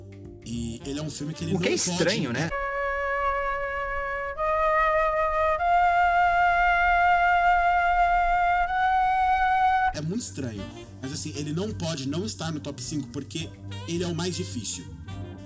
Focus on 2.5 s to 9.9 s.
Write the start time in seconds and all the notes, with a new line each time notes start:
2.50 C#5
4.35 D#5
5.58 F5
8.66 F#5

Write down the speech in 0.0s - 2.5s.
E ele é um filme que ele O que não é estranho, pode, né?